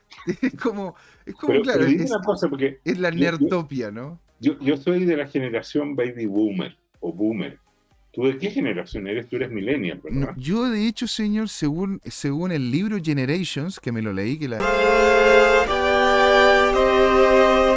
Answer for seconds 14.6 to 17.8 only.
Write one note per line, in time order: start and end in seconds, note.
14.60 15.66 A3
14.60 15.65 G#4
14.60 15.66 C5
14.60 15.66 F5
15.66 16.73 B3
15.66 17.76 G4
15.66 16.72 D5
15.66 16.73 G5
16.73 17.76 C4
16.73 17.76 C5
16.73 17.76 D#5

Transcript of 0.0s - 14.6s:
Es como, es como claro, es, porque es, la nerdopia, ¿no? Yo, yo soy de la generación baby boomer o boomer. ¿Tú de qué generación eres? Tú eres millennial, ¿verdad? yo, de hecho, señor, según, según el libro Generations, que me lo leí, que la